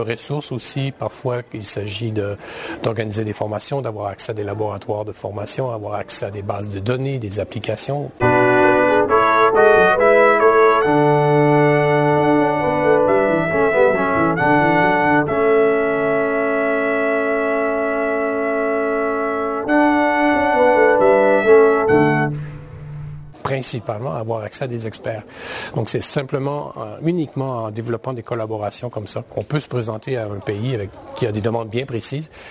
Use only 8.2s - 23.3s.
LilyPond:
<<
  \new Staff \with { instrumentName = "trumpet" } { \time 4/4 \tempo 4 = 136 b'2 cis''4 dis''4 | e''4 cis''4 fis''2~ | fis''2. e''4~ | e''2 fis''2 |
e''1~ | e''1~ | e''2 fis''2~ | fis''4 e''2 fis''4 | }
  \new Staff \with { instrumentName = "horn" } { \time 4/4 fis'4. gis'8 a'2 | b'4 a'2.~ | a'2 b'2 | a'1~ |
a'1~ | a'1~ | a'1 | b'2 a'2 | }
  \new Staff \with { instrumentName = "trombone" } { \time 4/4 d'2 e'4 fis'4 | e'2 d'2~ | d'1 | cis'8 b8 cis'4 d'2 |
cis'1~ | cis'1~ | cis'2 d'2~ | d'2 cis'4 a4 | }
  \new Staff \with { instrumentName = "tuba" } { \time 4/4 b,4 b4 a4 gis8 fis8 | gis4 a4 d2~ | d4 d'8 cis'8 b8 a8 g8 e8 | a8 g8 fis8 e8 d8 e8 fis8 d8 |
a1~ | a1~ | a2 d'4. cis'8 | b8 a8 g4 a4 d4 | }
>>